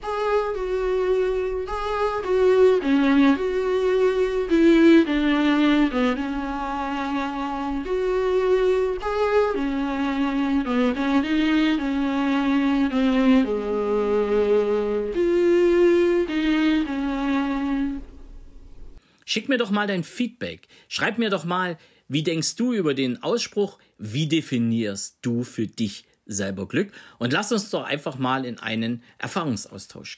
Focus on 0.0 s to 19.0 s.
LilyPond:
\new Staff \with { instrumentName = "viola" } { \time 4/4 \tempo 4 = 107 gis'4 fis'2 gis'4 | fis'4 cis'4 fis'2 | e'4 d'4. b8 cis'4~ | cis'2 fis'2 |
gis'4 cis'2 b8 cis'8 | dis'4 cis'2 c'4 | gis2. f'4~ | f'4 dis'4 cis'2 | }